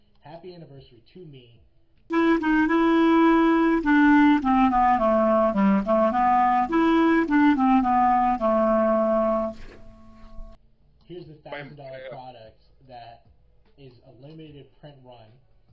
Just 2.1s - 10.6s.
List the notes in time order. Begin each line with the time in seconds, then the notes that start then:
2.10 E4
2.40 D#4
2.67 E4
3.83 D4
4.42 C4
4.70 B3
4.98 A3
5.53 G3
5.86 A3
6.11 B3
6.69 E4
7.27 D4
7.55 C4
7.81 B3
8.39 A3